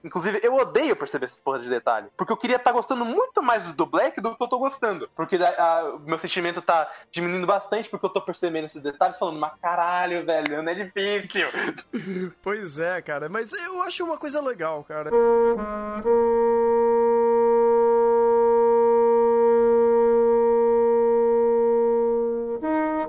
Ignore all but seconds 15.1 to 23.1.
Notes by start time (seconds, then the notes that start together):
15.10 A#3
15.55 G#3
16.03 A#3
22.61 D#4